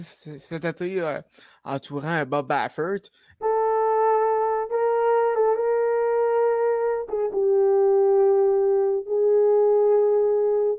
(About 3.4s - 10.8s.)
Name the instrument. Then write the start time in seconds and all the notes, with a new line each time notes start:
horn
3.41 A4
4.70 A#4
5.35 A4
5.55 A#4
7.09 G#4
7.32 G4
9.06 G#4